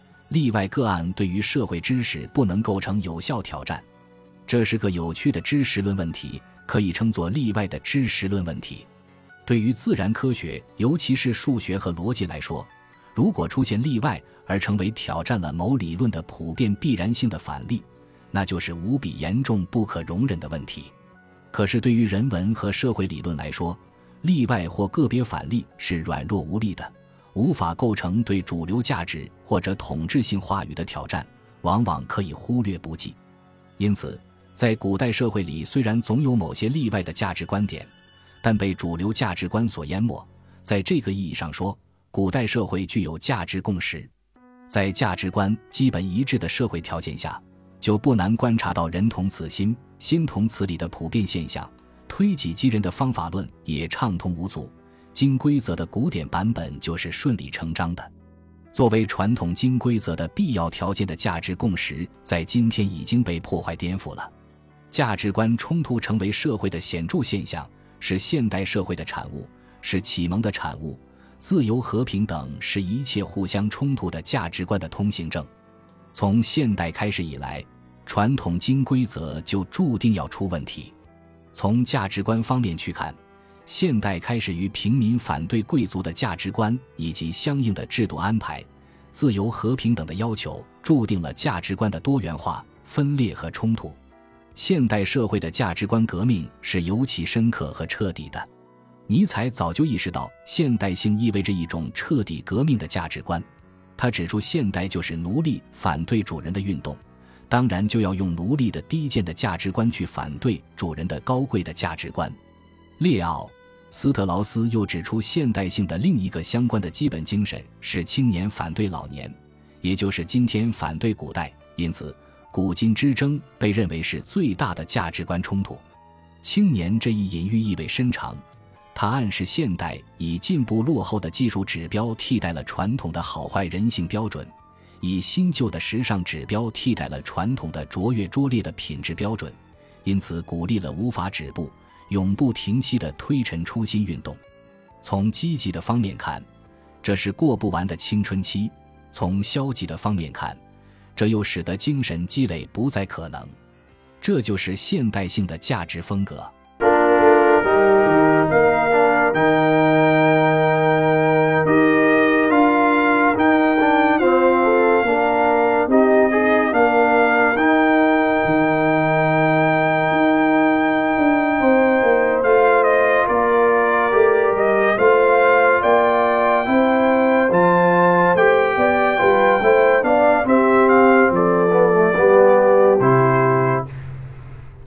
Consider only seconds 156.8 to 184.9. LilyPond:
<<
  \new Staff \with { instrumentName = "trumpet" } { \time 4/4 \tempo 4 = 71 ais'2 f''4 g''4~ | g''4.~ g''16 dis''4 f''4 g''16~ | g''8. f''2 dis''4 f''16~ | f''8. g''2.~ g''16~ |
g''2~ g''8 f''8 dis''8 d''8~ | d''4 dis''8 f''4 g''4.~ | g''8 a''4 g''2 f''8 | e''8 f''8 d''2 c''4 | }
  \new Staff \with { instrumentName = "horn" } { \time 4/4 f'4 g'4 ais'2~ | ais'1~ | ais'8. c''8 a'8 ais'4 g'8 dis'8 ais'16~ | ais'1~ |
ais'4. c''2 ais'8~ | ais'4. c''4 d''4 c''8~ | c''2 d''8 b'8 c''8 d''8 | g'4 a'4 g'2 | }
  \new Staff \with { instrumentName = "trombone" } { \time 4/4 d'4 dis'4. d'8 dis'4~ | dis'4.~ dis'16 g'4 f'4 dis'16~ | dis'16 d'8 c'4 d'4 dis'8 gis'8 d'16~ | d'8. dis'2.~ dis'16~ |
dis'2~ dis'8 f'4.~ | f'8 g'4 f'2 e'8~ | e'8 f'4 g'4 f'8 e'8 d'8 | c'4. b16 a16 b4 e'4 | }
  \new Staff \with { instrumentName = "tuba" } { \time 4/4 ais8 a8 g8 dis8 ais4 dis4~ | dis4.~ dis16 dis'4 d'4 dis'16~ | dis'8. f'4 ais4 c'4 ais16~ | ais8. dis'4 dis2 dis'16~ |
dis'4 d'8 c'8 ais8 a4 ais8~ | ais8 a8 g8 a4 ais4 c'8~ | c'8 f4 a8 b8 g8 a8 b8 | c'4 f4 g4 c4 | }
>>